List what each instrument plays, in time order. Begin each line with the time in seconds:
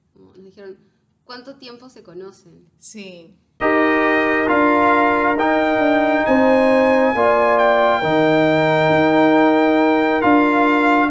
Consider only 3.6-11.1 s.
3.60 tuba D#4, trombone G4, horn A#4, trumpet D#5
4.46 tuba D4, trombone F4, trumpet F5
5.36 tuba D#4, trombone D#4, trumpet G5
5.78 tuba D4
6.25 tuba C4, horn C5, trumpet G#5
7.14 tuba A#3, trombone F4, horn D5
7.58 trumpet G5
8.00 tuba D#3, trombone D#4, horn A#4
8.89 tuba D#4
10.21 tuba D4, trombone F4, trumpet F5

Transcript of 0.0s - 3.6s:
Nos dijeron, ¿cuánto tiempo se conocen? Sí.